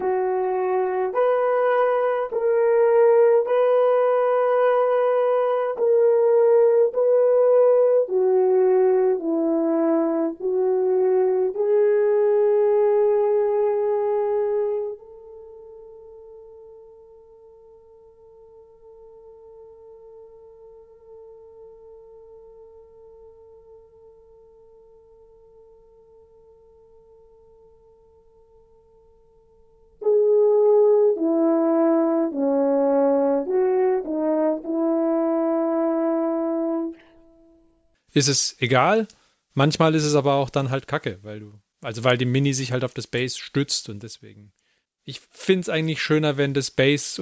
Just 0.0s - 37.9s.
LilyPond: \new Staff \with { instrumentName = "horn" } { \time 4/4 \tempo 4 = 52 fis'4 b'4 ais'4 b'4~ | b'4 ais'4 b'4 fis'4 | e'4 fis'4 gis'2~ | gis'4 a'2.~ |
a'1~ | a'1~ | a'2 gis'4 e'4 | cis'4 fis'8 dis'8 e'2 | }